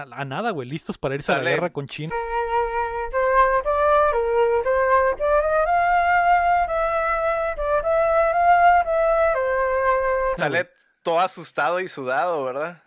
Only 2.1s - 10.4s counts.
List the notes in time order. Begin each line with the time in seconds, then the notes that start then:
2.10 A#4
3.12 C5
3.64 D5
4.12 A#4
4.64 C5
5.19 D5
5.41 D#5
5.65 F5
6.67 E5
7.57 D5
7.82 E5
8.32 F5
8.84 E5
9.34 C5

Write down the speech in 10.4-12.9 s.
Sale güey. Todo asustado y sudado, ¿verdad?